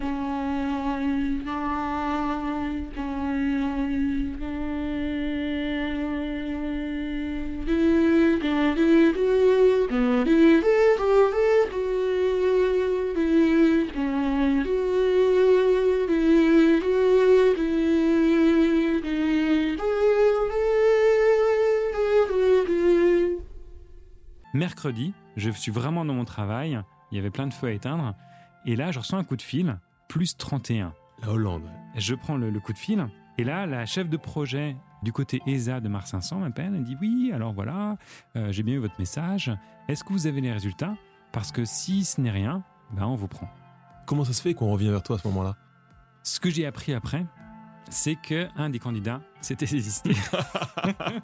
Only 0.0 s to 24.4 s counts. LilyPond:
\new Staff \with { instrumentName = "viola" } { \time 4/4 \tempo 4 = 82 cis'2 d'2 | cis'2 d'2~ | d'2~ d'8 e'4 d'8 | e'8 fis'4 b8 e'8 a'8 g'8 a'8 |
fis'2 e'4 cis'4 | fis'2 e'4 fis'4 | e'2 dis'4 gis'4 | a'2 gis'8 fis'8 f'4 | }